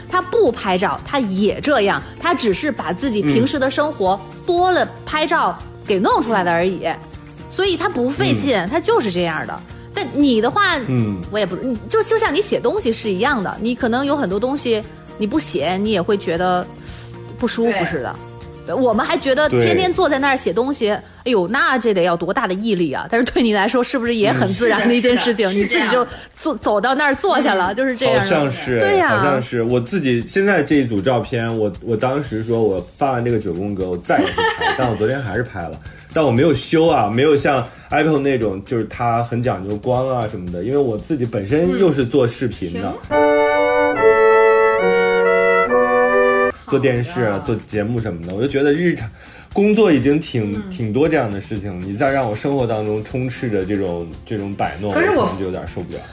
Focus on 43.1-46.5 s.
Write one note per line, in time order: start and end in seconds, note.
43.10 43.95 D4
43.10 43.96 D4
43.10 43.54 A4
43.10 43.95 F#5
43.54 43.97 B4
43.95 44.79 A3
43.95 44.81 A4
43.95 45.68 C#5
43.95 44.79 E5
44.79 45.65 F#3
44.79 45.66 A#4
44.79 45.21 F#5
45.24 45.67 E5
45.65 46.50 B3
45.65 46.50 B4
45.65 46.50 D5
45.71 46.10 F#4
46.10 46.50 G4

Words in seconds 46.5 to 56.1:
做电视啊、做节目什么的，我就觉得日常。工作已经挺、挺多这样的事情，你再让我生活当中充斥着这种这种摆弄，可是我可能就有点受不了。